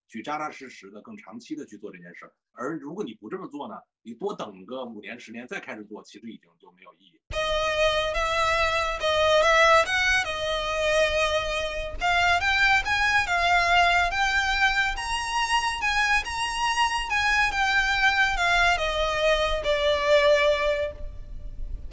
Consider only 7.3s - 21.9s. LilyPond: \new Staff \with { instrumentName = "violin" } { \time 4/4 \tempo 4 = 141 dis''2 e''2 | dis''4 e''4 fis''4 dis''4~ | dis''2. f''4 | g''4 gis''4 f''2 |
g''2 ais''2 | gis''4 ais''2 gis''4 | g''2 f''4 dis''4~ | dis''4 d''2. | }